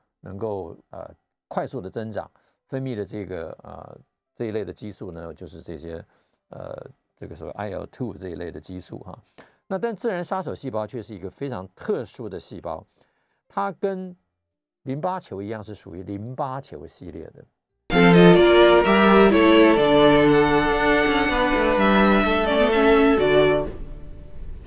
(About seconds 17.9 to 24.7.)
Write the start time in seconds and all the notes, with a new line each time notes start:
17.90 F3 C4 A4 F5
18.13 F4 D#5
18.35 A#3 A#4 D5
18.84 G3 G4 E5
19.30 A3 E4 A4 C#5
19.76 D3 D4 D5
20.28 F#5
20.70 D4
21.06 C#4
21.29 B3 B4
21.54 A3
21.76 G3 E5
22.23 A3 A4
22.46 C#4 D5
22.59 B3
22.71 C#4 E5
23.17 D3 F#4 D5